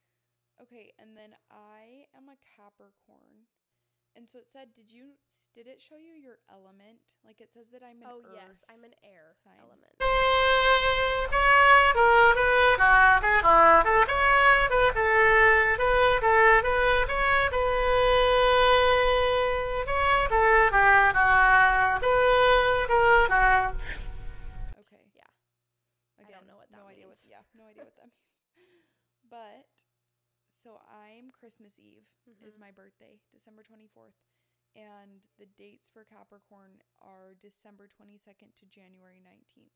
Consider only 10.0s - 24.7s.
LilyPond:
\new Staff \with { instrumentName = "oboe" } { \time 4/4 \tempo 4 = 140 c''2. cis''4~ | cis''8 ais'4 b'4 fis'4 gis'8 | e'4 a'8 cis''4. b'8 a'8~ | a'4. b'4 a'4 b'8~ |
b'8 cis''4 b'2~ b'8~ | b'2. cis''4 | a'4 g'4 fis'2 | b'2 ais'4 fis'4 | }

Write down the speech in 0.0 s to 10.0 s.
Okay, and then I am a Capricorn. And so it said, did you did it show you your element? Like it says that I'm an oh earth. yes, I'm an air sign. element.